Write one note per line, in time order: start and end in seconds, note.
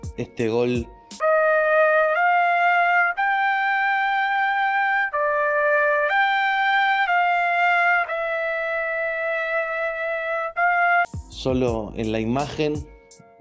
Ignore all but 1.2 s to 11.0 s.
1.20 2.15 D#5
2.15 3.13 F5
3.16 5.12 G5
5.12 6.09 D5
6.09 7.07 G5
7.07 8.05 F5
8.07 10.53 E5
10.56 11.05 F5